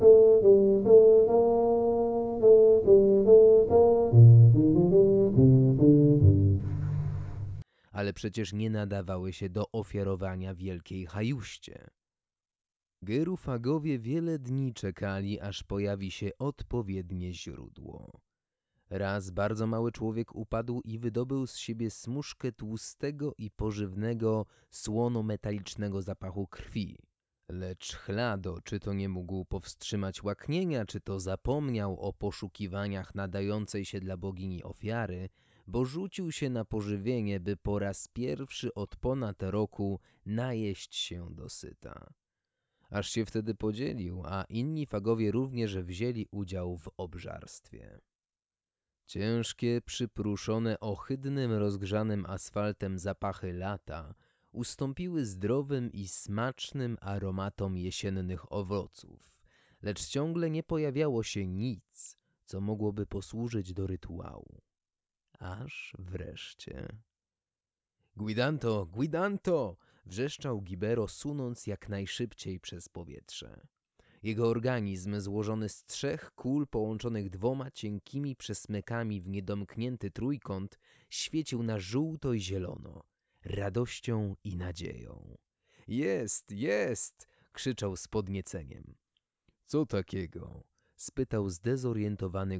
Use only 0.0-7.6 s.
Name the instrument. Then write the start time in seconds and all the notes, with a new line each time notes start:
tuba
0.00 A3
0.42 G3
0.85 A3
1.27 A#3
2.40 A3
2.85 G3
3.25 A3
3.69 A#3
4.11 A#2
4.54 D#3
4.74 F3
4.90 G3
5.36 C3
5.78 D3
6.20 G2